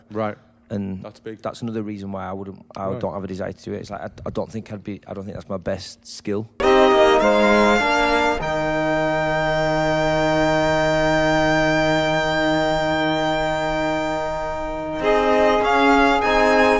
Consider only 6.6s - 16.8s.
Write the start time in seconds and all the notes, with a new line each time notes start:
6.60 C4 D#4 G4 D#5
6.91 A#3
7.19 G#3 C5 F5
7.79 A#3 D4 A#4
8.40 D#3 D#4 G5
15.00 C4 G#4 D#5
15.60 C#4 F5
16.21 C4 D#4 G#5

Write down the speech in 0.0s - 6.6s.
Right. And That's big. That's another reason why I wouldn't. I Right. don't have a desire to do it. It's like I, I don't think I'd be. I don't think that's my best skill.